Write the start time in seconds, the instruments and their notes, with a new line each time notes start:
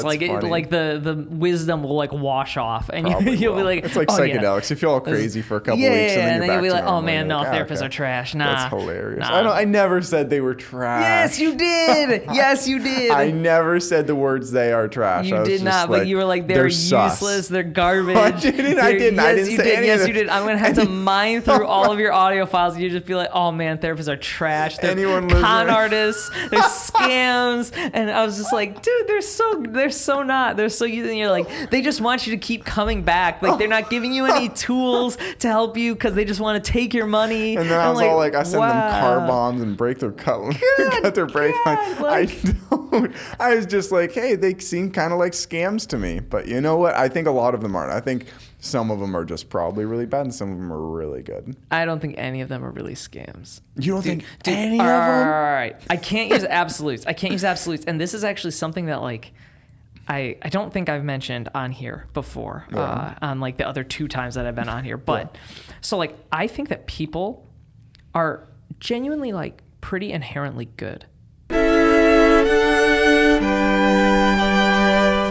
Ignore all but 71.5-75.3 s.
71.50 cello C#4, viola E4, violin A4 E5
72.44 viola D4, cello D4, violin F#5
73.39 cello G3, violin B4 G5
74.37 viola B4, violin D5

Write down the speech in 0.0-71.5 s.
Like, it, like the the wisdom will like wash off, and Probably you'll be like, it's like "Oh, yeah." psychedelics. You feel all crazy for a couple yeah, weeks, and then yeah, you're and then you'll be like, "Oh man, no, like, "Ah, therapists okay." are trash." Nah, That's hilarious. nah. I don't. I never said they were trash. yes, you did. yes, you did. I never said the words "they are trash." You did not, but you were like they're, useless, they're garbage. I didn't, I didn't, I didn't you say yes, you did. I'm gonna have to mine through all of your audio files. and You just be like, oh Oh, man, therapists are trash. They're Anyone con artists. They're scams. And I was just like, dude, they're so they're so not. They're so you. And you're like, they just want you to keep coming back. Like they're not giving you any tools to help you because they just want to take your money. And then I was all like, I send them car bombs and break their cut, cut their brake line. like- I don't. I was just like, hey, they seem kind of like scams to me. But you know what? I think a lot of them aren't. I think some of them are just probably really bad, and some of them are really good. I don't think any of them are really scams. You don't think Dude, any all of right, them? all right. I can't use absolutes. I can't use absolutes. And this is actually something that like I I don't think I've mentioned on here before. Uh, on like the other two times that I've been on here. But so like I think that people are genuinely like pretty inherently good.